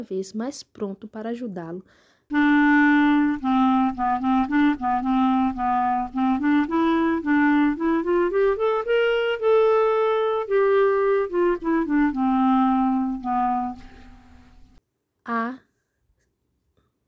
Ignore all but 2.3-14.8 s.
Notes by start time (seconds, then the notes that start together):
2.30 D4
3.40 C4
3.94 B3
4.19 C4
4.47 D4
4.79 B3
5.01 C4
5.54 B3
6.13 C4
6.39 D4
6.67 E4
7.21 D4
7.76 E4
8.03 F4
8.30 G4
8.57 A4
8.85 A#4
9.39 A4
10.47 G4
11.29 F4
11.61 E4
11.85 D4
12.12 C4
13.20 B3